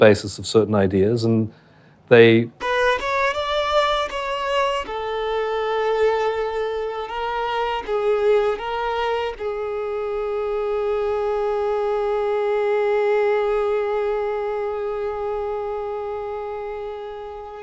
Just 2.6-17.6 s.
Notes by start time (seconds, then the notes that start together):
2.61 B4
3.00 C#5
3.33 D5
4.10 C#5
4.86 A4
7.08 A#4
7.86 G#4
8.58 A#4
9.38 G#4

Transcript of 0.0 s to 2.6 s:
basis of certain ideas, and they